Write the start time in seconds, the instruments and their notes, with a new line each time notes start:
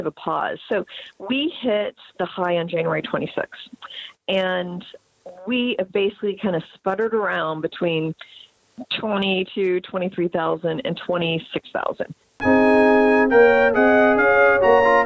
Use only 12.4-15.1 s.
12.40 tuba C4, trombone D#4, horn G#4, trumpet G#5
13.29 tuba A#3, trombone A#4, horn C#5, trumpet G5
13.73 tuba C4, trombone G#4, horn D#5, trumpet F#5
14.16 tuba C#4, horn C#5, trumpet F5
14.60 tuba A#3, trombone F#4, trumpet A#5
14.84 trombone F4